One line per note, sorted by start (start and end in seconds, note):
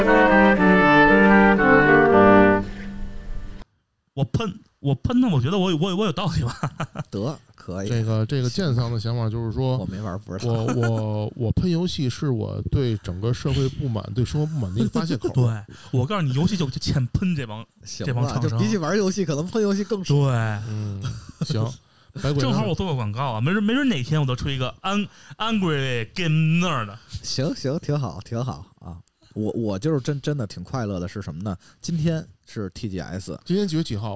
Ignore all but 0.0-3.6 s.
0.00 0.26 A3
0.00 0.53 D#4
0.00 0.29 F#4
0.00 0.56 C5
0.29 0.56 G3
0.29 0.55 G4
0.53 0.81 F#3
0.53 1.56 D4
0.53 1.29 A4
0.53 1.07 D5
0.81 1.07 D3
1.07 1.57 G3
1.07 1.57 A#4
1.29 1.55 G4
1.57 2.08 D3
1.57 1.83 C4
1.57 2.08 F#4
1.57 1.82 A4
1.83 2.60 A#3
1.83 2.62 G4
2.10 2.61 G2
2.10 2.62 D4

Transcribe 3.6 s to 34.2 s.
我喷我喷的，我觉得我有我有我有道理吧？得可以。这个这个剑桑的想法就是说我，没玩，不知道。我我我喷游戏是我对整个社会不满、对生活不满的一个发泄口。对，我告诉你，游戏就就欠喷这帮这帮厂商比起玩游戏，可能喷游戏更爽。对。嗯，行，正好我做个广告啊，没准没准哪天我都出一个 an angry game nerd 的，行行，挺好，挺好啊。我我就是真真的挺快乐的，是什么呢？今天是 TGS，今天几月几号？